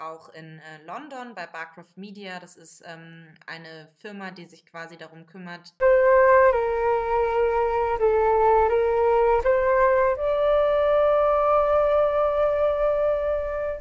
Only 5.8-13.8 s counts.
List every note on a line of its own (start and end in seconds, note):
5.80 6.52 C5
6.52 7.98 A#4
7.99 8.68 A4
8.68 9.42 A#4
9.44 10.16 C5
10.16 13.81 D5